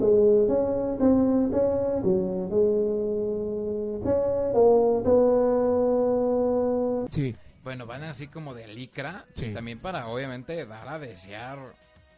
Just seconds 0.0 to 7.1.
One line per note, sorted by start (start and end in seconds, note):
0.00 0.48 G#3
0.48 0.98 C#4
0.99 1.50 C4
1.52 2.02 C#4
2.04 2.50 F#3
2.50 4.01 G#3
4.04 4.53 C#4
4.53 5.04 A#3
5.04 7.06 B3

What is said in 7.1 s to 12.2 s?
Sí, Bueno, van así como de licra. Sí. Y también para, obviamente, dar a desear